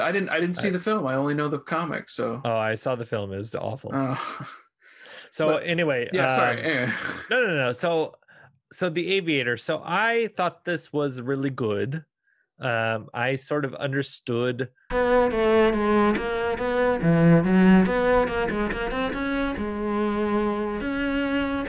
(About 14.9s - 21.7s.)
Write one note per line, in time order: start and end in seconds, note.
14.91 15.31 B3
15.31 15.73 A3
15.73 16.15 G#3
16.16 16.58 A#3
16.58 17.00 B3
17.02 17.44 E3
17.44 17.86 F#3
17.86 18.27 B3
18.27 18.48 A#3
18.50 18.71 G#3
18.71 18.91 A#3
18.91 19.12 C4
19.13 19.55 C#4
19.57 20.81 G#3
20.81 21.65 C#4